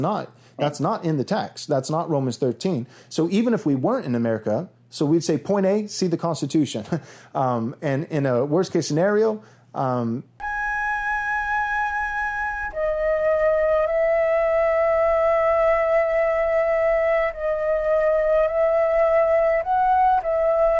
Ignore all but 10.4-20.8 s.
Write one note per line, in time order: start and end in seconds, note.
10.40 12.71 G#5
12.72 13.86 D#5
13.86 17.32 E5
17.33 18.47 D#5
18.47 19.63 E5
19.63 20.20 F#5
20.22 20.79 E5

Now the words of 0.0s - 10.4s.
not that's not in the text. That's not Romans 13. So even if we weren't in America, so we'd say point A, see the Constitution. um, and in a worst case scenario, um,